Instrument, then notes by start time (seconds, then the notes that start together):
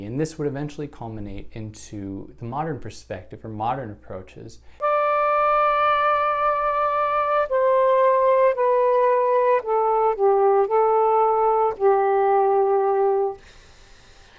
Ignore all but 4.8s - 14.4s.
saxophone
4.80 D5
7.49 C5
8.54 B4
9.62 A4
10.14 G4
10.66 A4
11.76 G4